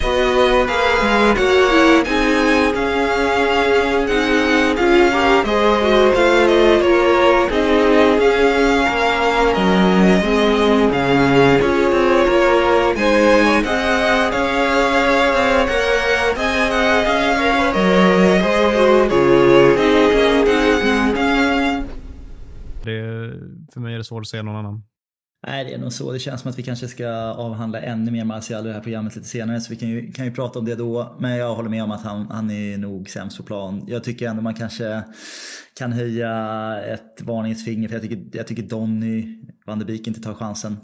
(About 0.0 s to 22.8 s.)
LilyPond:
<<
  \new Staff \with { instrumentName = "violin" } { \time 4/4 \tempo 4 = 88 dis''4 f''4 fis''4 gis''4 | f''2 fis''4 f''4 | dis''4 f''8 dis''8 cis''4 dis''4 | f''2 dis''2 |
f''4 cis''2 gis''4 | fis''4 f''2 fis''4 | gis''8 fis''8 f''4 dis''2 | cis''4 dis''4 fis''4 f''4 | }
  \new Staff \with { instrumentName = "violin" } { \time 4/4 b'2 cis''4 gis'4~ | gis'2.~ gis'8 ais'8 | c''2 ais'4 gis'4~ | gis'4 ais'2 gis'4~ |
gis'2 ais'4 c''8. cis''16 | dis''4 cis''2. | dis''4. cis''4. c''4 | gis'1 | }
  \new Staff \with { instrumentName = "viola" } { \time 4/4 fis'4 gis'4 fis'8 e'8 dis'4 | cis'2 dis'4 f'8 g'8 | gis'8 fis'8 f'2 dis'4 | cis'2. c'4 |
cis'4 f'2 dis'4 | gis'2. ais'4 | gis'4. ais'16 b'16 ais'4 gis'8 fis'8 | f'4 dis'8 cis'8 dis'8 c'8 cis'4 | }
  \new Staff \with { instrumentName = "cello" } { \time 4/4 b4 ais8 gis8 ais4 c'4 | cis'2 c'4 cis'4 | gis4 a4 ais4 c'4 | cis'4 ais4 fis4 gis4 |
cis4 cis'8 c'8 ais4 gis4 | c'4 cis'4. c'8 ais4 | c'4 cis'4 fis4 gis4 | cis4 c'8 ais8 c'8 gis8 cis'4 | }
>>